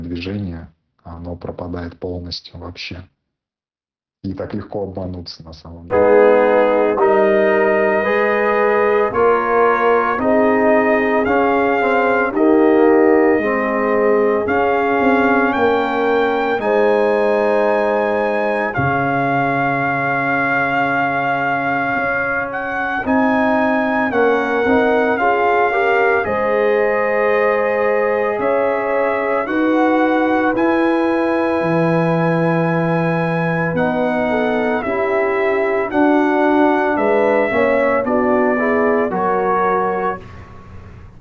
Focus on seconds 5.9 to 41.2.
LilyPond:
<<
  \new Staff \with { instrumentName = "trumpet" } { \time 4/4 \tempo 4 = 56 gis'4 dis''2 cis''4 | dis''4 f''4 dis''2 | f''4 g''4 gis''2 | f''2.~ f''8 fis''8 |
gis''4 fis''4 f''4 dis''4~ | dis''4 e''4 fis''4 gis''4~ | gis''2 fis''4 e''4 | fis''4 e''4 d''4 cis''4 | }
  \new Staff \with { instrumentName = "horn" } { \time 4/4 dis'4 ais'4 b'4 ais'4 | gis'2 g'4 gis'4~ | gis'4 ais'4 c''2 | gis'1~ |
gis'4 ais'4 gis'8 ais'8 c''4~ | c''4 cis''4 b'2~ | b'2~ b'8 a'8 g'4 | fis'4 b'8 cis''8 fis'8 gis'8 ais'4 | }
  \new Staff \with { instrumentName = "trombone" } { \time 4/4 b4 dis'4 gis'4 f'4 | dis'4 cis'8 c'8 ais4 c'4 | cis'2 dis'2 | cis'1 |
dis'4 cis'8 dis'8 f'8 g'8 gis'4~ | gis'2 fis'4 e'4~ | e'2 dis'4 e'4 | d'4. cis'8 d'8 e'8 fis'4 | }
  \new Staff \with { instrumentName = "tuba" } { \time 4/4 gis4 g4 gis4 ais4 | c'4 cis'4 dis'4 gis4 | cis'8 c'8 ais4 gis2 | cis2. cis'4 |
c'4 ais8 c'8 cis'4 gis4~ | gis4 cis'4 dis'4 e'4 | e2 b4 cis'4 | d'4 gis8 ais8 b4 fis4 | }
>>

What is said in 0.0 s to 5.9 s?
движение, оно пропадает полностью вообще. И так легко обмануться на самом